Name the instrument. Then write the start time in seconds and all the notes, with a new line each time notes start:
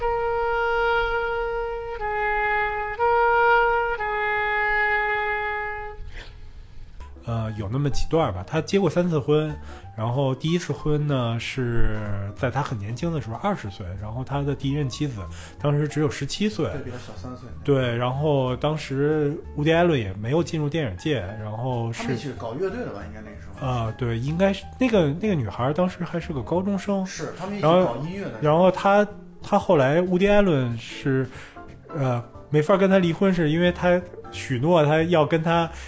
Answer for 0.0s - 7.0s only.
oboe
0.00 A#4
1.99 G#4
2.98 A#4
3.98 G#4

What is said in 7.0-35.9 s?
呃，有那么几段吧。他结过三次婚，然后第一次婚呢是在他很年轻的时候，二十岁，然后他的第一任妻子当时只有十七岁，对比他小三岁。对，然后当时乌迪·艾伦也没有进入电影界，然后是一起搞乐队的吧？应该那个时候。啊、对，应该是那个那个女孩当时还是个高中生，是他们一起搞音乐的。然后他他后来乌迪·艾伦是呃没法跟他离婚，是因为他许诺他要跟他